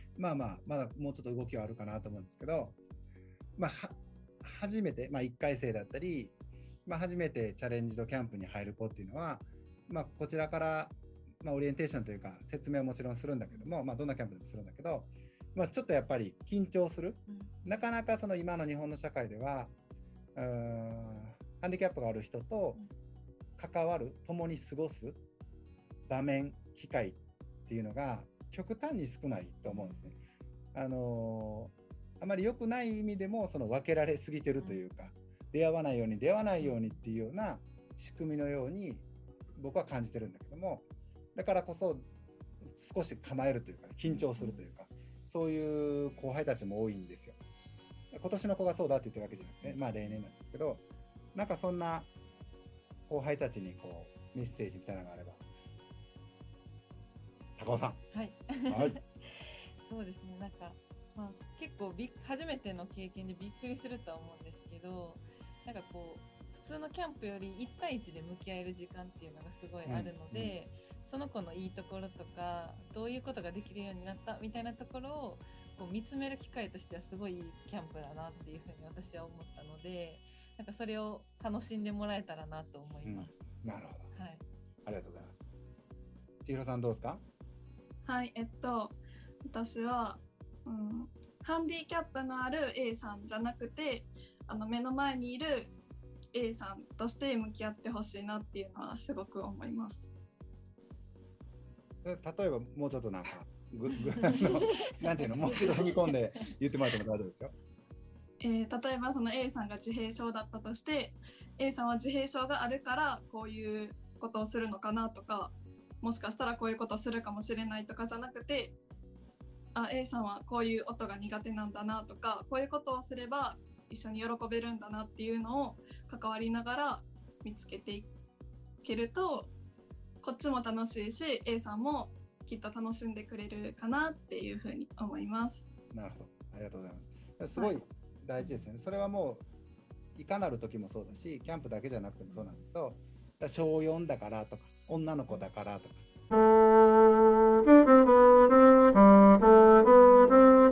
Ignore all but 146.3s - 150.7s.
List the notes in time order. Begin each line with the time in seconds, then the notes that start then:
146.30 A3
147.65 D4
147.85 C4
148.05 B3
148.48 C4
148.94 G3
149.40 A3
149.84 B3
150.28 C4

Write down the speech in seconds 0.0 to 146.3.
まあまあ、まだもうちょっと動きはあるかなと思うんですけど、まあ、は 初めて、まあ、1回生だったり、まあ、初めてチャレンジドキャンプに入る子っていうのは、まあ、こちらからまあ、オリエンテーションというか説明はもちろんするんだけども、まあ、どんなキャンプでもするんだけど、まあ、ちょっとやっぱり緊張する、うん。なかなかその今の日本の社会ではうーんハンディキャップがある人と関わる共に過ごす場面機会っていうのが極端に少ないと思うんですね。あのあまり良くない意味でもその分けられすぎてるというか、出会わないように出会わないようにっていうような仕組みのように僕は感じてるんだけどもだからこそ少し構えるというか緊張するというかそういう後輩たちも多いんですよ。今年の子がそうだって言ってるわけじゃなくて、まあ例年なんですけどなんかそんな後輩たちにこうメッセージみたいなのがあれば高尾さはい。んはいそうですね。なんか、まあ、結構びっ初めての経験でびっくりするとは思うんですけど、なんかこう。普通のキャンプより1対1で向き合える時間っていうのがすごいあるので、その子のいいところとかどういうことができるようになったみたいなところをこう見つめる機会としてはすごいいいキャンプだなっていうふうに私は思ったのでなんかそれを楽しんでもらえたらなと思います。なるほどはい、ありがとうございます千尋さんどうですか？はい、えっと私は、うん、ハンディキャップのある A さんじゃなくて あの目の前にいる A さんとして向き合ってほしいなっていうのはすごく思います。例えばもうちょっとなんかぐぐあのなんていうの？もうちょっと踏み込んで言ってもらっても大丈夫ですよ。えー例えばその A さんが自閉症だったとして A さんは自閉症があるからこういうことをするのかなとか もしかしたらこういうことをするかもしれないとかじゃなくて あ A さんはこういう音が苦手なんだなとかこういうことをすれば 一緒に喜べるんだなっていうのを関わりながら見つけていけると こっちも楽しいし A さんも きっと楽しんでくれるかなっていうふうに思います。なるほどありがとうございます。すごい大事ですよね。それはもういかなる時もそうだしキャンプだけじゃなくてもそうなんですけど 小4だからとか女の子だからとか、